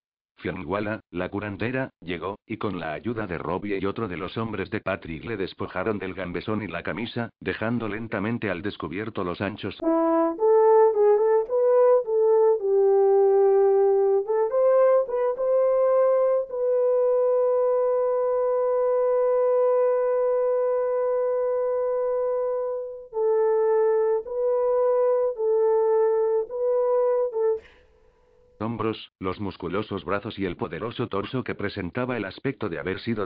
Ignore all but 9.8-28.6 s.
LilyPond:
\new Staff \with { instrumentName = "horn" } { \time 4/4 \tempo 4 = 108 e'4 a'4 gis'8 a'8 b'4 | a'4 g'2. | a'8 c''4 b'8 c''2 | b'1~ |
b'1~ | b'1 | a'2 b'2 | a'2 b'4. a'8 | }